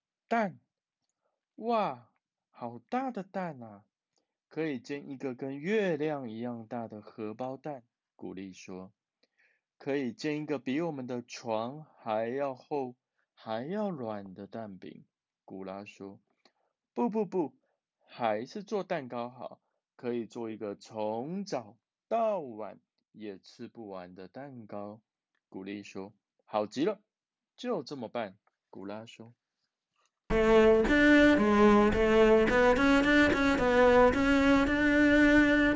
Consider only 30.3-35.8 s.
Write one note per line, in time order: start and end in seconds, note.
30.30 30.84 A3
30.88 31.37 D4
31.37 31.92 G#3
31.93 32.47 A3
32.49 32.76 B3
32.76 33.03 C#4
33.03 33.31 D4
33.33 33.58 C#4
33.58 34.13 B3
34.13 34.67 C#4
34.67 35.75 D4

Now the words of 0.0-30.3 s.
蛋，哇，好大的蛋啊！可以煎一个跟月亮一样大的荷包蛋。古丽说：“可以煎一个比我们的床还要厚、还要软的蛋饼。”古拉说：“不不不，还是做蛋糕好，可以做一个从早到晚也吃不完的蛋糕。”古丽说：“好极了，就这么办。”古拉说